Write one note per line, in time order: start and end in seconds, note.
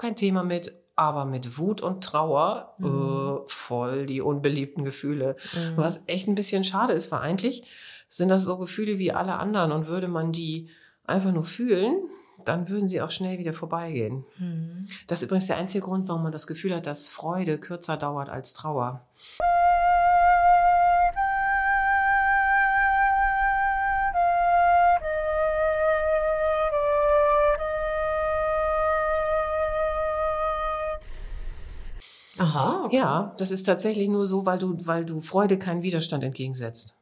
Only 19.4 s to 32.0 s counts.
19.40 21.11 F5
21.15 24.13 G5
24.13 24.99 F5
25.00 26.71 D#5
26.71 27.57 D5
27.57 31.00 D#5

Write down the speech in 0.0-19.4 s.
kein Thema mit. Aber mit Wut und Trauer, äh, voll die unbeliebten Gefühle. Was echt ein bisschen schade ist, weil eigentlich sind das so Gefühle wie alle anderen und würde man die einfach nur fühlen, dann würden sie auch schnell wieder vorbeigehen. Das ist übrigens der einzige Grund, warum man das Gefühl hat, dass Freude kürzer dauert als Trauer.